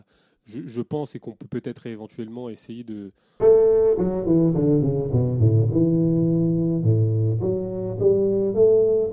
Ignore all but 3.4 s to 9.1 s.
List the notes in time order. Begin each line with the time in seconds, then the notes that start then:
3.40 A3
3.98 F#3
4.25 E3
4.54 D3
4.81 C#3
5.12 B2
5.39 A2
5.71 E3
6.83 A2
7.40 F#3
7.99 G3
8.54 A3